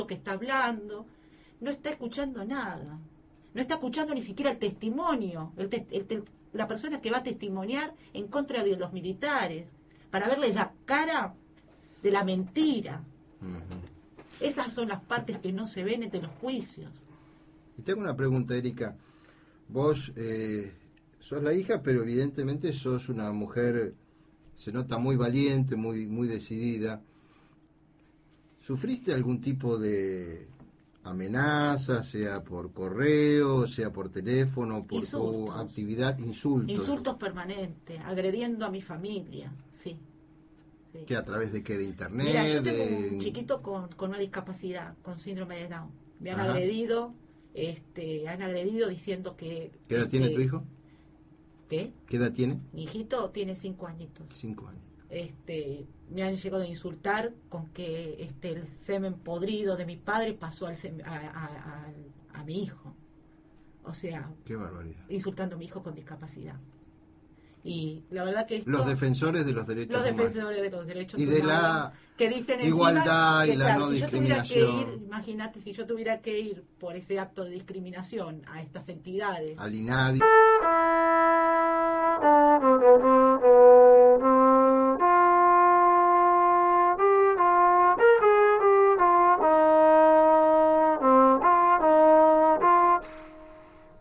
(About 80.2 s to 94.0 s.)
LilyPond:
\new Staff \with { instrumentName = "trombone" } { \time 4/4 \tempo 4 = 150 a'4 e'2.~ | e'4 d'4 c'8 b8 c'4 | b2 c'2 | f'1~ |
f'4 g'4 f'4. ais'8 | gis'4 g'4 f'4 dis'4~ | dis'2. c'4 | f'4 dis'2 f'4 | }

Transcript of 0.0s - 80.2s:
que está hablando, no está escuchando nada. No está escuchando ni siquiera el testimonio, el tes- el te- la persona que va a testimoniar en contra de los militares, para verles la cara de la mentira. Esas son las partes que no se ven entre los juicios. Y tengo una pregunta, Erika. Vos eh, sos la hija, pero evidentemente sos una mujer, se nota muy valiente, muy, muy decidida. ¿Sufriste algún tipo de amenaza, sea por correo, sea por teléfono, por tu Insultos. actividad, insultos? Insultos permanentes, agrediendo a mi familia, sí. sí. ¿Que a través de qué? ¿De internet? Mira, yo tengo de- un chiquito con, con una discapacidad, con síndrome de Down. Me han Ajá. agredido, este, han agredido diciendo que... ¿Qué edad tiene este, tu hijo? ¿Qué? ¿Qué edad tiene? Mi hijito tiene cinco añitos. Cinco años. Este, me han llegado a insultar con que este, el semen podrido de mi padre pasó al sem- a, a- a- a mi hijo. O sea, Qué barbaridad. insultando a mi hijo con discapacidad. Y la verdad que esto- Los defensores de los derechos los humanos. defensores de los derechos Y de humanos la que dicen igualdad y que, la claro, no si discriminación. imagínate si yo tuviera que ir por ese acto de discriminación a estas entidades, Al INADI,